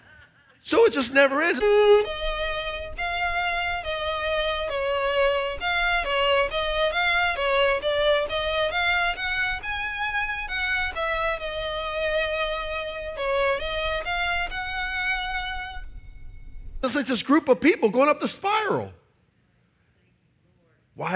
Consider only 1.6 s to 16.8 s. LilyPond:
\new Staff \with { instrumentName = "violin" } { \time 4/4 \tempo 4 = 135 gis'4 dis''2 f''4~ | f''4 dis''2 cis''4~ | cis''4 f''4 cis''4 dis''4 | f''4 cis''4 d''4 dis''4 |
f''4 fis''4 gis''2 | fis''4 e''4 dis''2~ | dis''2 cis''4 dis''4 | f''4 fis''2. | }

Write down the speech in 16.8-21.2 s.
It's like this group of people going up the spiral. Why?